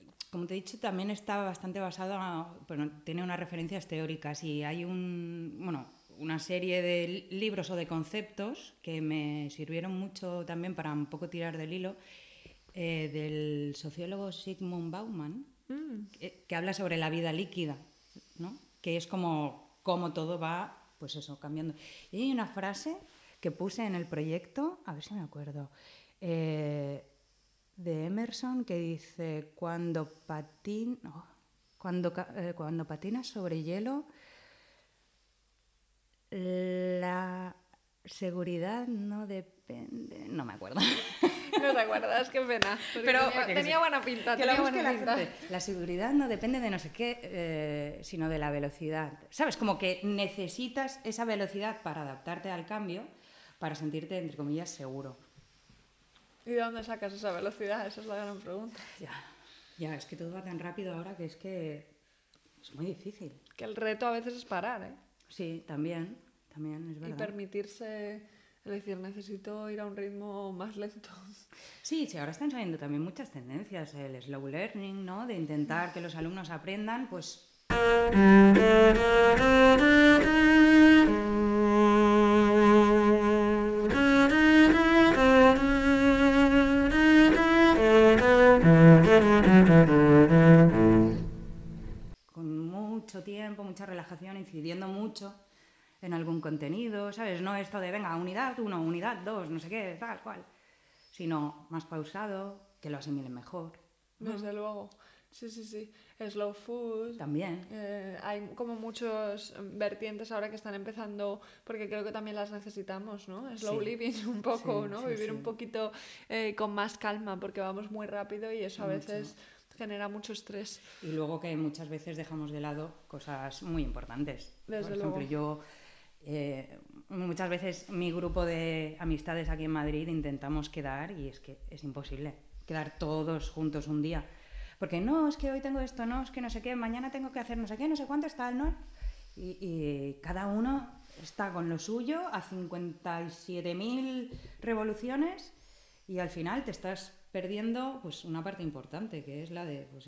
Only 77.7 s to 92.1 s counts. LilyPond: \new Staff \with { instrumentName = "cello" } { \time 4/4 \tempo 4 = 143 ais4 g4 a4 ais4 | c'4 d'4 dis'2 | gis1~ | gis2~ gis8. cis'4 dis'16~ |
dis'8. e'4 c'4 cis'4~ cis'16~ | cis'2 dis'4 e'4 | a4 b4 e4 a8 gis8 | fis8 e8 d4 e4 a,4 | }